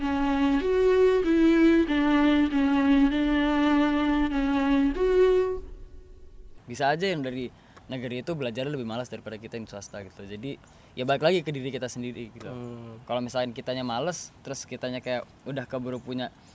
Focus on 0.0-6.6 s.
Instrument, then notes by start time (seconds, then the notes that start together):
viola
0.00 C#4
0.61 F#4
1.24 E4
1.88 D4
2.51 C#4
3.10 D4
4.30 C#4
4.95 F#4